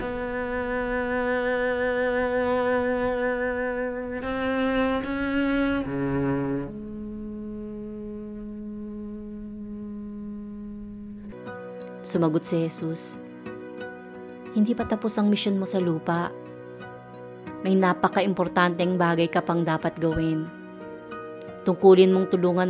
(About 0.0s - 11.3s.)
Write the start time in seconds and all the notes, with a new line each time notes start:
0.00 B3
4.22 C4
5.03 C#4
5.86 C#3
6.66 G#3